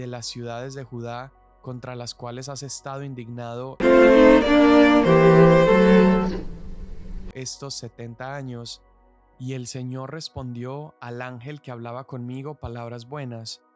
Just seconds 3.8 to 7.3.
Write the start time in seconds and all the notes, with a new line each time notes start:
3.80 A3 C4 F4 C5
4.13 D#4
4.41 A#3 D4 D5
5.03 E3 G4 C5
5.64 F#3 A3 A4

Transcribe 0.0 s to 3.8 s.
de las ciudades de Judá contra las cuales has estado indignado